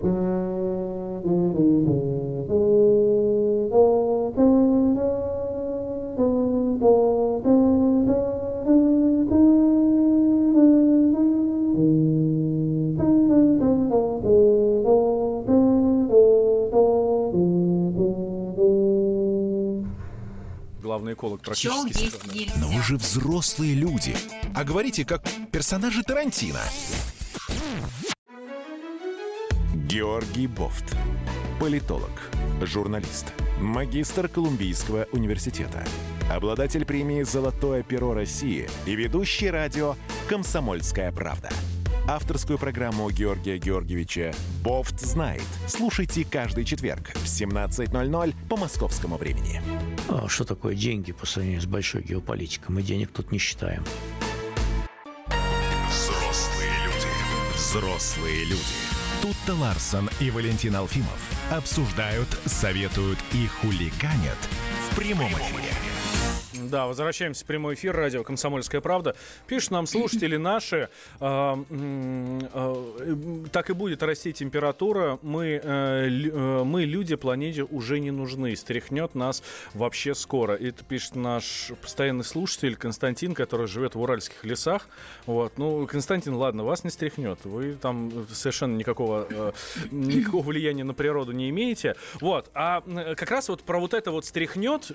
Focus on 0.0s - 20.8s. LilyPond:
\new Staff \with { instrumentName = "tuba" } { \time 4/4 \tempo 4 = 97 fis2 f8 dis8 cis4 | gis2 ais4 c'4 | cis'2 b4 ais4 | c'4 cis'4 d'4 dis'4~ |
dis'4 d'4 dis'4 dis4~ | dis4 dis'8 d'8 c'8 ais8 gis4 | ais4 c'4 a4 ais4 | f4 fis4 g2 | }